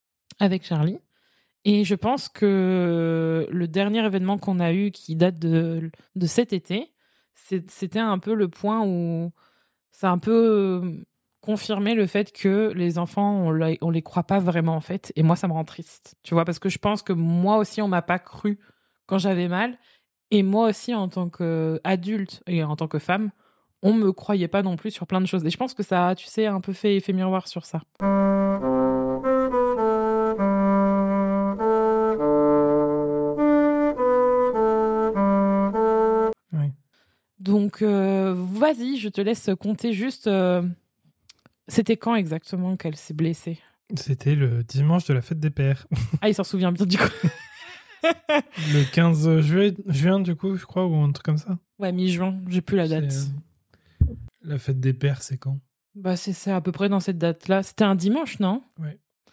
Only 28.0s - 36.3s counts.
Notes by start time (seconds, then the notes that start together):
28.00 G3
28.59 C3
29.22 C4
29.50 B3
29.75 A3
30.37 G3
31.57 A3
32.17 D3
33.35 D4
33.95 B3
34.52 A3
35.14 G3
35.71 A3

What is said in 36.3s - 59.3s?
Oui. Donc, euh, vas-y, je te laisse compter juste. euh, C'était quand exactement qu'elle s'est blessée? C'était le dimanche de la fête des pères. Ah, il s'en souvient bien du coup. le 15 juillet, juin, du coup, je crois, ou un truc comme ça. Ouais, mi-juin, j'ai plus la date. Euh, La fête des pères, c'est quand? Bah, c'est ça, à peu près dans cette date-là. C'était un dimanche, non? Ouais.